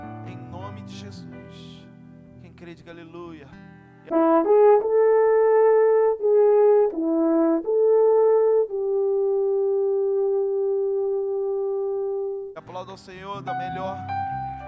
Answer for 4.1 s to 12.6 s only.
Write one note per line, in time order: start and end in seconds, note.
4.10 4.45 E4
4.45 4.80 G#4
4.81 6.19 A4
6.19 6.90 G#4
6.92 7.63 E4
7.64 8.69 A4
8.69 12.55 G4